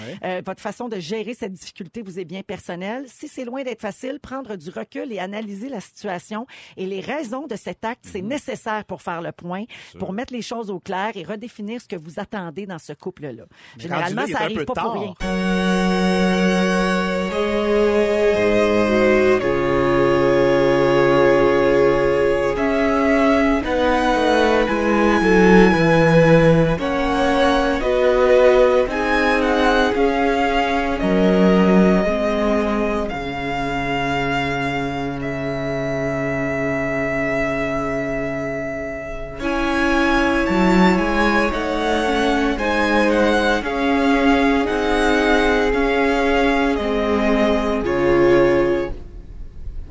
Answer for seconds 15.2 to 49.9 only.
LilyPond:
<<
  \new Staff \with { instrumentName = "violin" } { \time 4/4 \tempo 4 = 57 fis''2 dis''2 | cis''2. e''4 | fis''4 gis''2 fis''4 | dis''4 gis''8 fis''8 f''4 dis''4~ |
dis''4 f''2 e''4~ | e''2. gis''4 | a''8 gis''8 fis''4 gis''8 fis''8 f''4 | fis''4 f''4 dis''4 cis''4 | }
  \new Staff \with { instrumentName = "violin" } { \time 4/4 cis''2. c''4 | gis'1 | b'4. a'8 b'4 cis''4 | b'4 gis'2 ais'4 |
gis'1~ | gis'2. cis''4~ | cis''2 c''4 gis'4~ | gis'1 | }
  \new Staff \with { instrumentName = "viola" } { \time 4/4 ais'2 gis'4. fis'8 | f'2. cis'4 | dis'4 e'2 cis'4 | fis'4 dis'4 cis'2 |
c'4 cis'2.~ | cis'2. e'4~ | e'4 dis'8 cis'8 dis'4 cis'4 | dis'4 cis'4 c'4 f'4 | }
  \new Staff \with { instrumentName = "cello" } { \time 4/4 fis2 gis4 gis,4 | cis2. cis'4 | b8 a8 gis8 fis8 e4 ais4 | b4 c'4 cis'4 fis4 |
gis4 cis2.~ | cis2. cis'4 | fis8 gis8 a4 gis4 cis'4 | c'4 cis'4 gis4 cis4 | }
>>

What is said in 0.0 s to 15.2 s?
Euh, votre façon de gérer cette difficulté vous est bien personnelle. Si c'est loin d'être facile, prendre du recul et analyser la situation et les raisons de cet acte, c'est nécessaire pour faire le point, pour mettre les choses au clair et redéfinir ce que vous attendez dans ce couple-là. Généralement, là, ça il est un arrive peu pas pour rien.